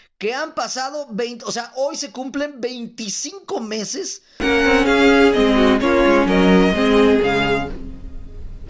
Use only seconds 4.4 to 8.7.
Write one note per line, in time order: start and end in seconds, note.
4.40 4.64 A#3
4.40 5.33 C#4
4.40 4.84 A#4
4.40 4.85 F#5
4.64 4.86 C4
4.84 5.33 C#4
4.84 5.54 G#4
4.84 5.32 F5
5.33 5.81 G#3
5.33 5.79 C4
5.33 5.79 D#5
5.55 5.78 F#4
5.79 6.05 A#3
5.79 6.72 C#4
5.79 6.27 F4
5.79 6.27 C#5
6.06 6.26 G#3
6.26 6.72 F#3
6.26 6.73 A#4
6.26 7.20 D#5
6.72 7.18 G#3
6.72 7.21 C4
6.72 7.67 G#4
7.21 7.68 C#3
7.21 7.67 G#3
7.21 7.69 F5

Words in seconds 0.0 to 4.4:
que han pasado 20, o sea, hoy se cumplen 25 meses